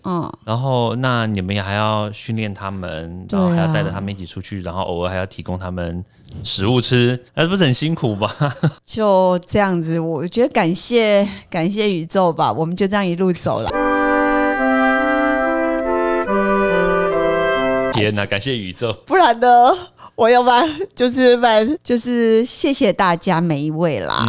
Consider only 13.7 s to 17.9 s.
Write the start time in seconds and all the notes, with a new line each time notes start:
13.70 B3 D4 G4 D5
14.56 C4 E5
14.96 D4
15.41 E4
15.82 F4 A4
16.25 G3 G4 B4 D5
16.68 F3
17.09 E3 C5 E5
17.53 C3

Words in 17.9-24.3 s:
天哪，感谢宇宙！不然呢，我要不然就是反就是谢谢大家每一位啦。